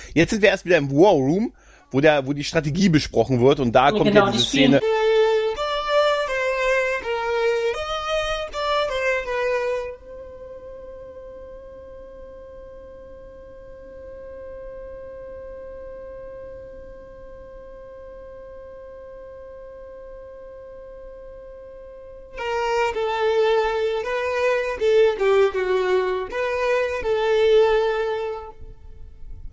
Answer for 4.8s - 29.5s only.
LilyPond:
\new Staff \with { instrumentName = "violin" } { \time 4/4 \tempo 4 = 81 a'4 d''4 c''4 ais'4 | dis''4 d''8 c''8 b'4 c''4~ | c''1~ | c''1~ |
c''1~ | c''2.~ c''8. ais'16~ | ais'8 a'4. b'4 a'8 g'8 | fis'4 b'4 a'2 | }